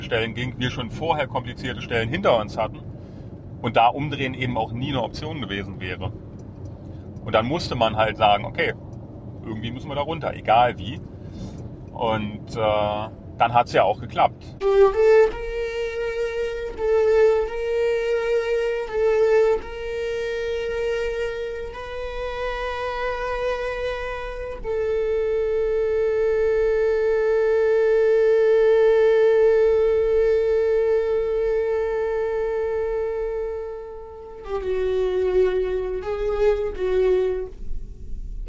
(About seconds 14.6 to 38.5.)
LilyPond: \new Staff \with { instrumentName = "viola" } { \time 4/4 \tempo 4 = 84 g'8 a'8 ais'2 a'4 | ais'2 a'4 ais'4~ | ais'2 b'2~ | b'2 a'2~ |
a'1~ | a'1~ | a'2.~ a'8. g'16 | fis'2 gis'4 fis'4 | }